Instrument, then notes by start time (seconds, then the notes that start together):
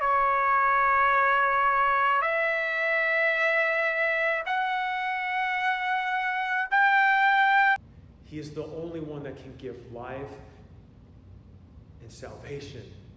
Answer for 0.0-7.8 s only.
trumpet
0.00 C#5
2.21 E5
4.46 F#5
6.70 G5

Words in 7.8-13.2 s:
he is the only one that can give life and salvation